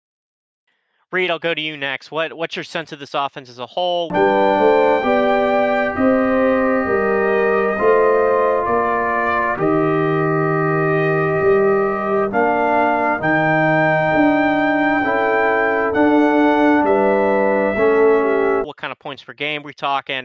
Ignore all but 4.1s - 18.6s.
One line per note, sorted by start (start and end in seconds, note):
4.10 4.58 G3
4.10 5.01 D4
4.10 4.57 B4
4.10 5.95 G5
4.57 5.03 A3
4.57 5.02 C5
5.03 5.94 B3
5.03 7.75 G4
5.03 5.95 D5
5.95 6.86 C4
5.95 6.86 C5
5.95 8.65 D#5
6.86 7.77 G3
6.86 7.77 A#4
7.77 8.66 A3
7.77 9.57 F4
7.77 8.66 C5
8.65 9.57 A#3
8.65 15.02 A#4
8.65 9.56 D5
9.57 11.39 D#3
9.57 12.30 G4
9.57 12.32 D#5
11.41 12.31 G3
12.30 13.20 A#3
12.30 13.19 D4
12.30 13.22 F5
13.19 14.11 D#3
13.19 15.01 D#4
13.19 15.93 G5
14.14 15.03 D4
15.03 15.94 C#4
15.03 15.93 E4
15.03 16.84 A4
15.93 17.75 D4
15.93 16.83 D4
15.93 16.84 F#5
16.83 17.73 G3
16.83 17.77 B4
16.83 18.64 E5
17.75 18.64 A3
17.75 18.64 C#4
17.75 18.21 A4
18.21 18.64 G4